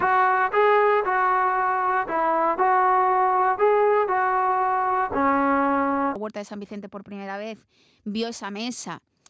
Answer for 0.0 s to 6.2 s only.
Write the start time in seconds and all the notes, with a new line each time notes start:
0.00 F#4
0.52 G#4
1.04 F#4
2.07 E4
2.58 F#4
3.58 G#4
4.08 F#4
5.13 C#4